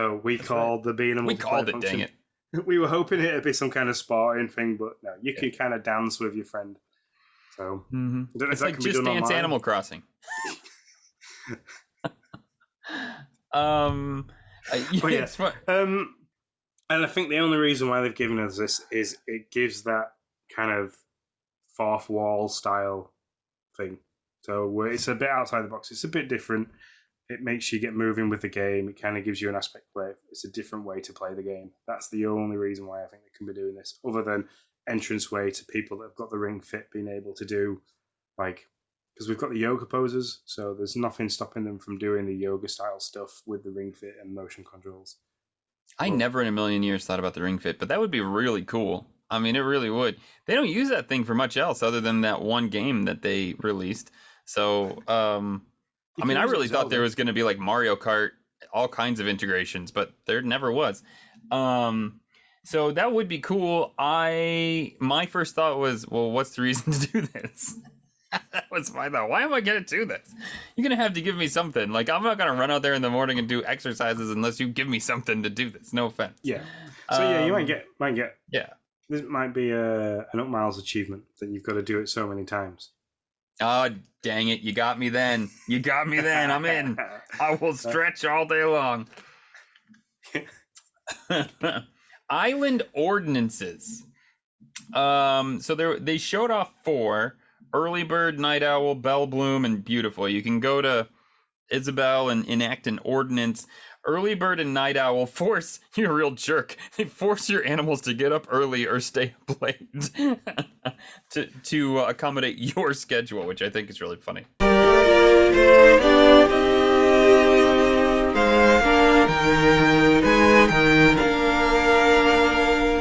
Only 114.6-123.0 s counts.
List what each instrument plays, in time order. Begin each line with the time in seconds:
114.60 cello G3, viola G4, violin A#4 D5
114.85 cello A3
115.04 cello A#3, viola F4
115.52 cello A3, violin C5
115.77 viola D#4
115.97 cello B3, viola D4, violin G4 D5
116.47 cello C4, viola D#4, violin D#5
118.33 cello G#3, violin C5 F5
118.79 cello A#3, viola D4, violin A#4
119.27 cello D#3, viola D#4, violin G5
120.21 cello G#3, violin B4 G#5
120.68 cello D#3, violin A#4 G5
121.16 cello A#3, viola D4, violin F5